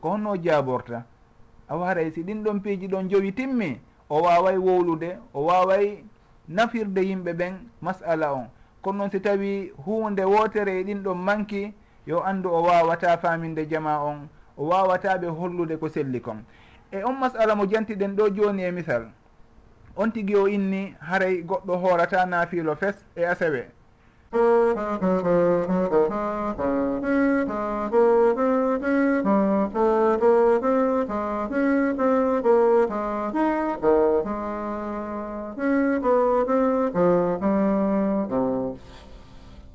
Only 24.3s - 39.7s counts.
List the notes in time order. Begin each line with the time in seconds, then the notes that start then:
24.32 A#3
24.75 G#3
25.00 F#3
25.22 F3
25.67 F#3
25.90 D#3
26.08 G#3
26.57 C#3
27.01 C#4
27.47 G#3
27.90 A#3
28.35 C4
28.80 C#4
29.23 G3
29.73 A3
30.19 A#3
30.61 C4
31.08 G#3
31.49 C#4
31.97 C4
32.42 A#3
32.88 G#3
33.32 D#4
33.81 D#3
34.24 G#3
35.56 C#4
36.01 B3
36.45 C4
36.93 F3
37.40 G3
38.28 C3